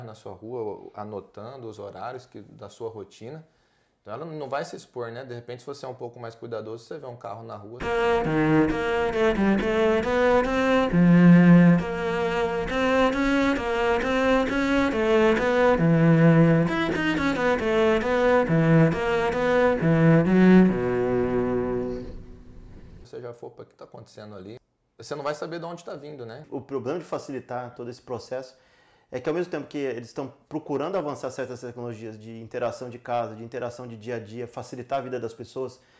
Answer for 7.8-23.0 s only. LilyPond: \new Staff \with { instrumentName = "cello" } { \time 4/4 \tempo 4 = 135 ais4 dis4 ais4 a8 g8 | a4 b4 c'4 f4~ | f4 ais2 c'4 | cis'4 ais4 c'4 cis'4 |
a4 b4 e2 | e'8 dis'8 cis'8 b8 a4 b4 | e4 ais4 b4 e4 | fis4 b,2. | }